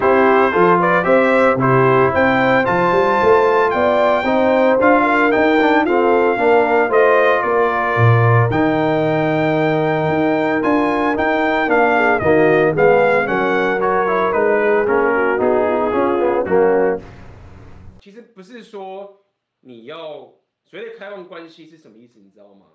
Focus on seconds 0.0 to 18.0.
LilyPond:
<<
  \new Staff \with { instrumentName = "trumpet" } { \time 4/4 \tempo 4 = 113 c''4. d''8 e''4 c''4 | g''4 a''2 g''4~ | g''4 f''4 g''4 f''4~ | f''4 dis''4 d''2 |
g''1 | gis''4 g''4 f''4 dis''4 | f''4 fis''4 cis''4 b'4 | ais'4 gis'2 fis'4 | }
  \new Staff \with { instrumentName = "horn" } { \time 4/4 g'4 a'8 b'8 c''4 g'4 | c''2. d''4 | c''4. ais'4. a'4 | ais'4 c''4 ais'2~ |
ais'1~ | ais'2~ ais'8 gis'8 fis'4 | gis'4 ais'2~ ais'8 gis'8~ | gis'8 fis'4 f'16 dis'16 f'4 cis'4 | }
  \new Staff \with { instrumentName = "trombone" } { \time 4/4 e'4 f'4 g'4 e'4~ | e'4 f'2. | dis'4 f'4 dis'8 d'8 c'4 | d'4 f'2. |
dis'1 | f'4 dis'4 d'4 ais4 | b4 cis'4 fis'8 e'8 dis'4 | cis'4 dis'4 cis'8 b8 ais4 | }
  \new Staff \with { instrumentName = "tuba" } { \time 4/4 c'4 f4 c'4 c4 | c'4 f8 g8 a4 b4 | c'4 d'4 dis'4 f'4 | ais4 a4 ais4 ais,4 |
dis2. dis'4 | d'4 dis'4 ais4 dis4 | gis4 fis2 gis4 | ais4 b4 cis'4 fis4 | }
>>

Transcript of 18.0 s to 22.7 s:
其实不是说你要所谓的开放关系是什么意思，你知道吗？